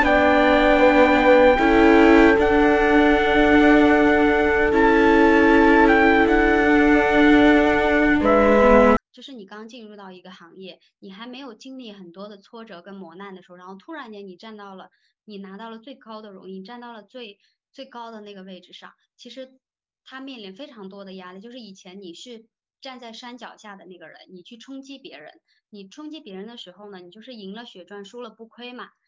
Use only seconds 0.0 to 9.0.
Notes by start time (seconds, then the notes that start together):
0.00 B3 D4 D5 G5
0.79 B4
1.57 C#4 E4 A4
2.37 D4 F#5
4.72 C#4 E4 A5
5.88 G5
6.27 D4 F#5
6.65 D4
8.20 G#3 B4 E5
8.61 B3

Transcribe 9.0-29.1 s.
就是你刚进入到一个行业，你还没有经历很多的挫折跟磨难的时候，然后突然间你站到了，你拿到了最高的荣誉，站到了最最高的那个位置上，其实他面临非常多的压力，就是以前你是。站在山脚下的那个人，你去冲击别人，你冲击别人的时候呢，你就是赢了血赚，输了不亏嘛。